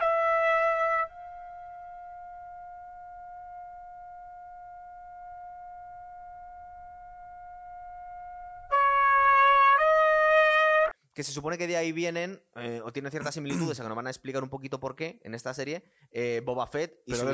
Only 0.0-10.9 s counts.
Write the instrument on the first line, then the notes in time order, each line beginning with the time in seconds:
trumpet
0.00 E5
1.08 F5
8.70 C#5
9.77 D#5